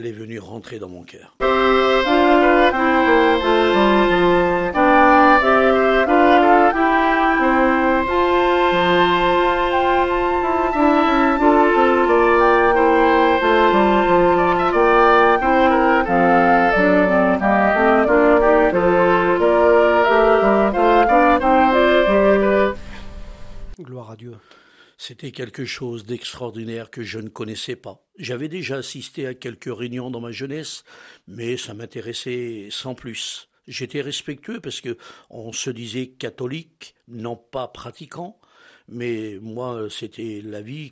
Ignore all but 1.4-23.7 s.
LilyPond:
<<
  \new Staff \with { instrumentName = "flute" } { \time 4/4 \tempo 4 = 90 e''4 f''4 g''4 a''4~ | a''4 g''4 e''4 f''4 | g''2 a''2~ | a''8 g''8 a''2.~ |
a''8 g''4. a''2 | g''2 f''4 d''4 | dis''4 d''4 c''4 d''4 | e''4 f''4 g''8 d''4. | }
  \new Staff \with { instrumentName = "oboe" } { \time 4/4 c''4. b'8 c''2~ | c''4 d''4. c''8 b'8 a'8 | g'4 c''2.~ | c''2 e''4 a'4 |
d''4 c''2~ c''8 d''16 e''16 | d''4 c''8 ais'8 a'2 | g'4 f'8 g'8 a'4 ais'4~ | ais'4 c''8 d''8 c''4. b'8 | }
  \new Staff \with { instrumentName = "clarinet" } { \time 4/4 g'4 f'4 e'4 f'4~ | f'4 d'4 g'4 f'4 | e'2 f'2~ | f'2 e'4 f'4~ |
f'4 e'4 f'2~ | f'4 e'4 c'4 d'8 c'8 | ais8 c'8 d'8 dis'8 f'2 | g'4 f'8 d'8 dis'8 f'8 g'4 | }
  \new Staff \with { instrumentName = "bassoon" } { \time 4/4 c'4 d'4 c'8 ais8 a8 g8 | f4 b4 c'4 d'4 | e'4 c'4 f'4 f4 | f'4. e'8 d'8 cis'8 d'8 c'8 |
ais2 a8 g8 f4 | ais4 c'4 f4 fis4 | g8 a8 ais4 f4 ais4 | a8 g8 a8 b8 c'4 g4 | }
>>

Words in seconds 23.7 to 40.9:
Gloire à Dieu. C'était quelque chose d'extraordinaire que je ne connaissais pas. J'avais déjà assisté à quelques réunions dans ma jeunesse, mais ça m'intéressait sans plus. J'étais respectueux parce que on se disait catholique, non pas pratiquant, mais moi c'était la vie